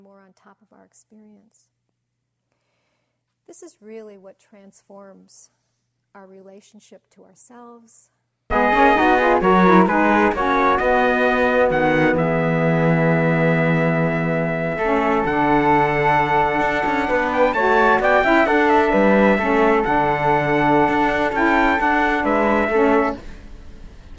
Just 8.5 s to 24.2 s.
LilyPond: <<
  \new Staff \with { instrumentName = "trumpet" } { \time 4/4 \tempo 4 = 131 dis''2 cis''4 b'4 | cis''4 dis''2 fis''4 | e''1~ | e''2~ e''8. fis''4~ fis''16~ |
fis''2.~ fis''16 g''8 a''16~ | a''8. g''4 fis''8 e''4.~ e''16~ | e''8. fis''2.~ fis''16 | g''4 fis''4 e''2 | }
  \new Staff \with { instrumentName = "flute" } { \time 4/4 gis'4 fis'8 gis'8 ais'4 gis'4 | fis'1 | gis'1~ | gis'4.~ gis'16 a'2~ a'16~ |
a'2~ a'8. b'4 cis''16~ | cis''8. d''8 e''8 a'4 b'4 a'16~ | a'1~ | a'2 b'4 a'4 | }
  \new Staff \with { instrumentName = "saxophone" } { \time 4/4 b8 cis'8 dis'8 f'8 fis'8 e'8 dis'4 | cis'4 b2.~ | b1~ | b4.~ b16 cis'4 d'4~ d'16~ |
d'2.~ d'8. fis'16~ | fis'4~ fis'16 e'8 d'2 cis'16~ | cis'8. d'2.~ d'16 | e'4 d'2 cis'4 | }
  \new Staff \with { instrumentName = "cello" } { \time 4/4 gis8 ais8 b4 fis4 gis4 | ais4 b2 dis4 | e1~ | e4.~ e16 a4 d4~ d16~ |
d4.~ d16 d'8 cis'8 b4 a16~ | a8. b8 cis'8 d'4 g4 a16~ | a8. d2~ d16 d'4 | cis'4 d'4 gis4 a4 | }
>>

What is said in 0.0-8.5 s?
more on top of our experience. This is really what transforms our relationship to ourselves